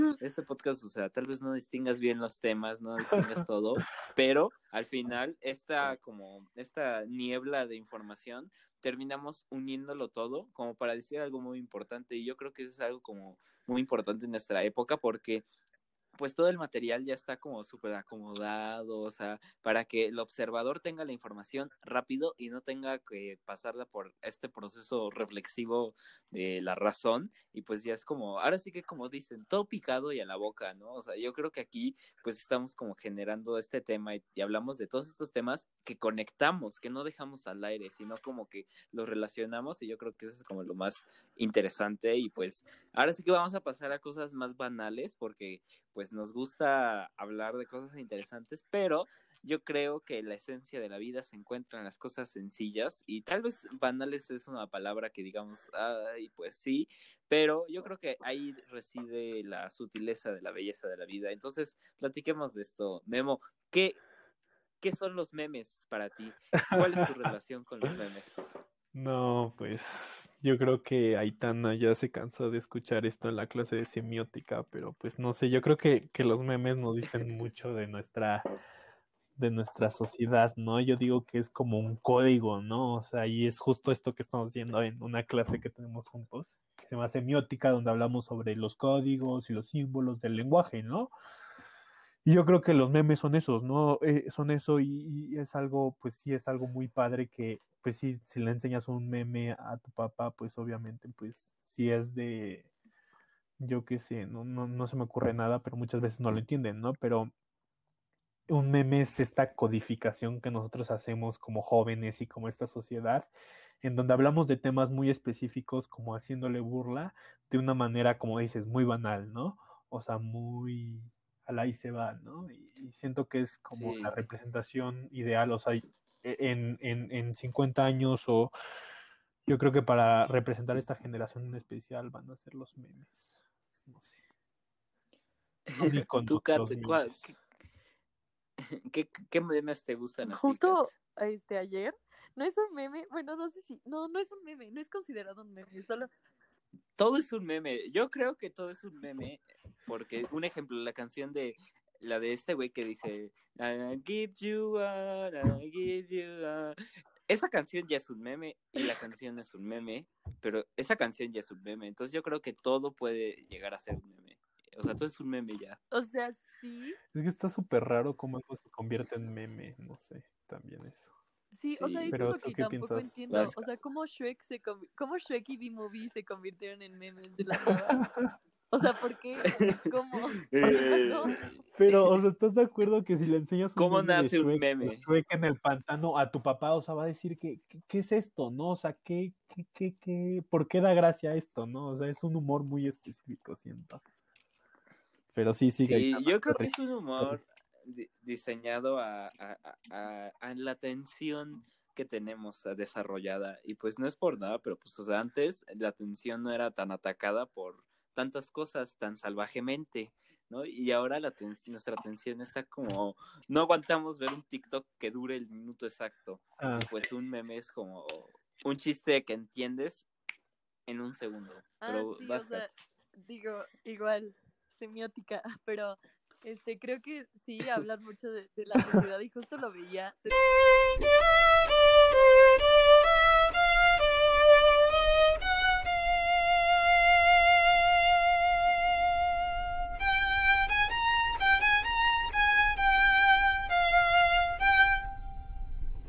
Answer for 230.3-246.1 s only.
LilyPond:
\new Staff \with { instrumentName = "violin" } { \time 4/4 \tempo 4 = 130 c''4. d''8 e''4 d''4 | c''4 d''4 e''4 f''4 | d''2 dis''4 fis''4 | f''1~ |
f''1~ | f''4 g''4. gis''8 ais''4 | g''8 gis''8 ais''4 gis''4 g''4~ | g''4 f''2 g''4 | }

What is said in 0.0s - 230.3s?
Este podcast, o sea, tal vez no distingas bien los temas, no distingas todo, pero al final esta como esta niebla de información terminamos uniéndolo todo como para decir algo muy importante y yo creo que eso es algo como muy importante en nuestra época porque pues todo el material ya está como súper acomodado, o sea, para que el observador tenga la información rápido y no tenga que pasarla por este proceso reflexivo de la razón y pues ya es como, ahora sí que como dicen, todo picado y a la boca, ¿no? O sea, yo creo que aquí pues estamos como generando este tema y, hablamos de todos estos temas que conectamos, que no dejamos al aire, sino como que los relacionamos y yo creo que eso es como lo más interesante y pues ahora sí que vamos a pasar a cosas más banales porque pues pues nos gusta hablar de cosas interesantes, pero yo creo que la esencia de la vida se encuentra en las cosas sencillas y tal vez banales es una palabra que digamos, ay, pues sí, pero yo creo que ahí reside la sutileza de la belleza de la vida. Entonces, platiquemos de esto. Memo, ¿qué, qué son los memes para ti? ¿Cuál es tu relación con los memes? No, pues yo creo que Aitana ya se cansó de escuchar esto en la clase de semiótica, pero pues no sé, yo creo que, que los memes nos dicen mucho de nuestra, de nuestra sociedad, ¿no? Yo digo que es como un código, ¿no? O sea, y es justo esto que estamos viendo en una clase que tenemos juntos, que se llama semiótica, donde hablamos sobre los códigos y los símbolos del lenguaje, ¿no? Y yo creo que los memes son esos, ¿no? Eh, son eso y, y, es algo, pues sí, es algo muy padre que, pues sí, si le enseñas un meme a tu papá, pues obviamente, pues si es de, yo qué sé, no, no, no se me ocurre nada, pero muchas veces no lo entienden, ¿no? Pero un meme es esta codificación que nosotros hacemos como jóvenes y como esta sociedad, en donde hablamos de temas muy específicos como haciéndole burla de una manera, como dices, muy banal, ¿no? O sea, muy a la y se va, ¿no? Y, siento que es como la representación ideal, o sea, e, en, en, en 50 años o yo creo que para representar esta generación en especial van a ser los memes. No sé. ¿Tú, Kat, ¿qué, ¿qué, memes te gustan? Justo este ayer, no es un meme, bueno, no sé si, no, no es un meme, no es considerado un meme, solo... Todo es un meme, yo creo que todo es un meme, porque un ejemplo, la canción de, la de este güey que dice, I give you a, I give you a, esa canción ya es un meme y la canción es un meme, pero esa canción ya es un meme, entonces yo creo que todo puede llegar a ser un meme. O sea, todo es un meme ya. O sea, sí. Es que está súper raro cómo algo se convierte en meme, no sé, también eso. Sí, o sea, eso es lo que tampoco entiendo. O sea, cómo Shrek, se cómo Shrek y B-Movie se convirtieron en memes de la nada. O sea, ¿por qué? ¿Cómo? Eh, pero, o sea, ¿estás de acuerdo que si le enseñas un ¿Cómo meme nace un meme? en el pantano a tu papá, o sea, va a decir que, ¿qué es esto, no? O sea, ¿qué, qué, qué, qué, por qué da gracia esto, no? O sea, es un humor muy específico, siento. Pero sí, sí. Sí, yo creo que es un humor diseñado a, a, a, a, la atención que tenemos desarrollada. Y pues no es por nada, pero pues, o sea, antes la atención no era tan atacada por tantas cosas tan salvajemente, ¿no? Y ahora la nuestra atención está como, no aguantamos ver un TikTok que dure el minuto exacto. Ah, pues un meme es como un chiste que entiendes en un segundo. Ah, pero digo, igual, semiótica, pero este, creo que sí, hablan mucho de, de, la sociedad y justo lo veía, te